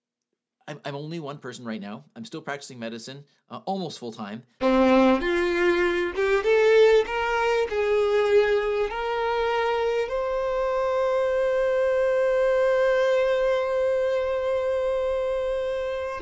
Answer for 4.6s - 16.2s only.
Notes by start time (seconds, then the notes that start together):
4.61 C4
5.21 F4
6.15 G4
6.43 A4
7.06 A#4
7.69 G#4
8.89 A#4
10.08 C5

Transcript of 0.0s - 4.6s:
I'm, I'm only one person right now. I'm still practicing medicine, uh, almost full time,